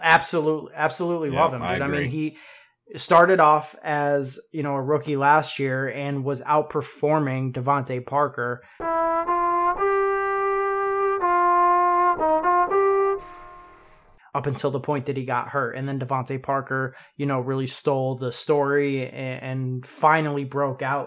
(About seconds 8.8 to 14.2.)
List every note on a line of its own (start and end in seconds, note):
8.80 9.27 E4
9.27 9.75 F4
9.77 11.20 G4
11.20 12.17 F4
12.19 12.43 D#4
12.43 12.67 F4
12.70 13.18 G4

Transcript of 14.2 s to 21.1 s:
up until the point that he got hurt. And then DeVante Parker, you know, really stole the story and, and, finally broke out